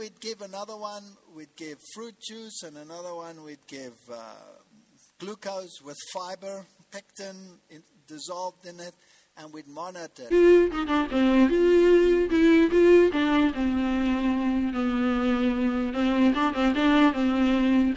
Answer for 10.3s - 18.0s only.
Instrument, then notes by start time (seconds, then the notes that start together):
viola
10.31 F4
10.71 D#4
10.87 D4
11.11 C4
11.49 F4
12.30 E4
12.71 F4
13.12 D4
13.53 C4
14.73 B3
15.93 C4
16.34 D4
16.53 C4
16.75 D4
17.13 C4